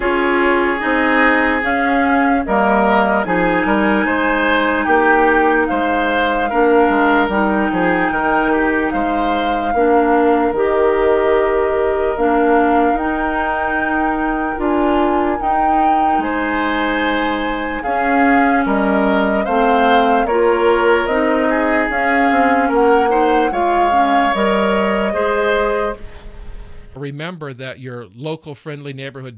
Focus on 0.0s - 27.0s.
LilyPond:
<<
  \new Staff \with { instrumentName = "flute" } { \time 4/4 \tempo 4 = 74 cis''4 dis''4 f''4 dis''4 | gis''2 g''4 f''4~ | f''4 g''2 f''4~ | f''4 dis''2 f''4 |
g''2 gis''4 g''4 | gis''2 f''4 dis''4 | f''4 cis''4 dis''4 f''4 | fis''4 f''4 dis''2 | }
  \new Staff \with { instrumentName = "oboe" } { \time 4/4 gis'2. ais'4 | gis'8 ais'8 c''4 g'4 c''4 | ais'4. gis'8 ais'8 g'8 c''4 | ais'1~ |
ais'1 | c''2 gis'4 ais'4 | c''4 ais'4. gis'4. | ais'8 c''8 cis''2 c''4 | }
  \new Staff \with { instrumentName = "clarinet" } { \time 4/4 f'4 dis'4 cis'4 ais4 | dis'1 | d'4 dis'2. | d'4 g'2 d'4 |
dis'2 f'4 dis'4~ | dis'2 cis'2 | c'4 f'4 dis'4 cis'4~ | cis'8 dis'8 f'8 cis'8 ais'4 gis'4 | }
  \new Staff \with { instrumentName = "bassoon" } { \time 4/4 cis'4 c'4 cis'4 g4 | f8 g8 gis4 ais4 gis4 | ais8 gis8 g8 f8 dis4 gis4 | ais4 dis2 ais4 |
dis'2 d'4 dis'4 | gis2 cis'4 g4 | a4 ais4 c'4 cis'8 c'8 | ais4 gis4 g4 gis4 | }
>>